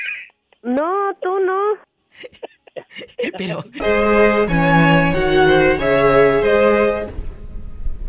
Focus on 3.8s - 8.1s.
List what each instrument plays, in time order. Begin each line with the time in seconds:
3.80 cello G#3, viola G#4, violin C5 D#5
4.47 cello E3, viola C#4, violin C#5 G#5
5.13 cello D#3, viola F#4, violin F#5
5.47 violin C5
5.78 cello C#3, viola G#4, violin C#5 E5
6.41 cello G#3, violin C5 D#5